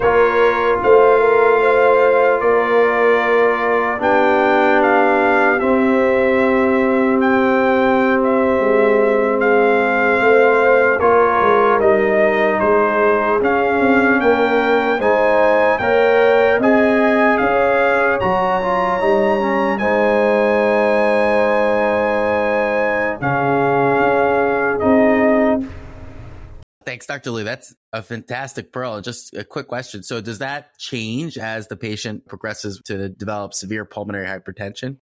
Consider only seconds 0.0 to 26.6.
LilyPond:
<<
  \new Staff \with { instrumentName = "trumpet" } { \time 4/4 \tempo 4 = 75 cis''4 f''2 d''4~ | d''4 g''4 f''4 e''4~ | e''4 g''4~ g''16 e''4. f''16~ | f''4.~ f''16 cis''4 dis''4 c''16~ |
c''8. f''4 g''4 gis''4 g''16~ | g''8. gis''4 f''4 ais''4~ ais''16~ | ais''8. gis''2.~ gis''16~ | gis''4 f''2 dis''4 | }
  \new Staff \with { instrumentName = "horn" } { \time 4/4 ais'4 c''8 ais'8 c''4 ais'4~ | ais'4 g'2.~ | g'2.~ g'8. gis'16~ | gis'8. c''4 ais'2 gis'16~ |
gis'4.~ gis'16 ais'4 c''4 cis''16~ | cis''8. dis''4 cis''2~ cis''16~ | cis''8. c''2.~ c''16~ | c''4 gis'2. | }
  \new Staff \with { instrumentName = "trombone" } { \time 4/4 f'1~ | f'4 d'2 c'4~ | c'1~ | c'4.~ c'16 f'4 dis'4~ dis'16~ |
dis'8. cis'2 dis'4 ais'16~ | ais'8. gis'2 fis'8 f'8 dis'16~ | dis'16 cis'8 dis'2.~ dis'16~ | dis'4 cis'2 dis'4 | }
  \new Staff \with { instrumentName = "tuba" } { \time 4/4 ais4 a2 ais4~ | ais4 b2 c'4~ | c'2~ c'8. gis4~ gis16~ | gis8. a4 ais8 gis8 g4 gis16~ |
gis8. cis'8 c'8 ais4 gis4 ais16~ | ais8. c'4 cis'4 fis4 g16~ | g8. gis2.~ gis16~ | gis4 cis4 cis'4 c'4 | }
>>